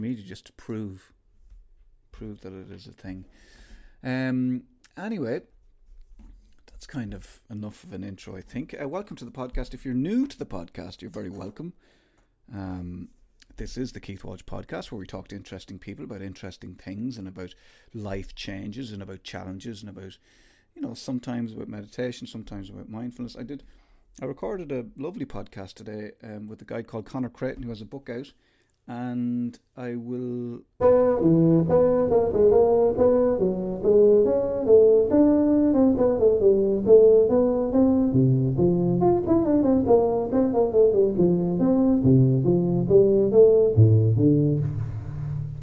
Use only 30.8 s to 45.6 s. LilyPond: \new Staff \with { instrumentName = "tuba" } { \time 4/4 \tempo 4 = 139 b4 e4 b4 ais8 gis8 | ais4 b4 fis4 gis4 | cis'4 a4 d'4. c'8 | b8 a8 g4 a4 b4 |
c'4 c4 f4 f'8 e'8 | d'8 c'8 ais4 c'8 ais8 a8 g8 | f4 c'4 c4 f4 | g4 a4 a,4 d4 | }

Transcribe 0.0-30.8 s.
media just to prove, prove that it is a thing. Um. Anyway, that's kind of enough of an intro, I think. Uh, welcome to the podcast. If you're new to the podcast, you're very welcome. Um, this is the Keith Walsh podcast where we talk to interesting people about interesting things and about life changes and about challenges and about, you know, sometimes about meditation, sometimes about mindfulness. I did, I recorded a lovely podcast today um, with a guy called Connor Creighton who has a book out, and I will